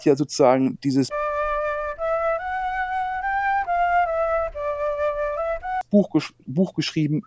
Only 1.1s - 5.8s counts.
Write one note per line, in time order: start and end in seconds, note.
1.10 1.96 D5
1.97 2.38 E5
2.38 3.22 F#5
3.22 3.64 G5
3.66 4.06 F5
4.06 4.48 E5
4.54 5.36 D5
5.36 5.58 E5
5.62 5.81 F#5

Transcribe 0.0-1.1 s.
ja sozusagen dieses